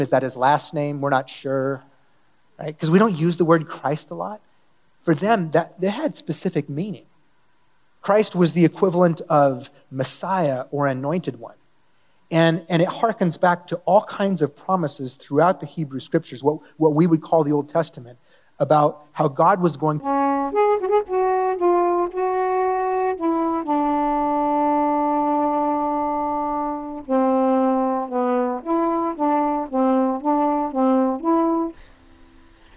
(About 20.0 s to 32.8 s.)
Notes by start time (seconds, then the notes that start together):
20.00 C#4
20.52 G#4
20.80 F#4
20.88 G#4
21.06 F#4
21.56 F4
22.11 F#4
23.16 E4
23.63 D4
27.05 C4
28.08 B3
28.62 E4
29.15 D4
29.69 C4
30.21 D4
30.71 C4
31.20 E4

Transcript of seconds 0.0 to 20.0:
Is that his last name? We're not sure, right? Because we don't use the word Christ a lot. For them, that, that had specific meaning. Christ was the equivalent of Messiah or anointed one. And, and it harkens back to all kinds of promises throughout the Hebrew scriptures, what, what we would call the Old Testament, about how God was going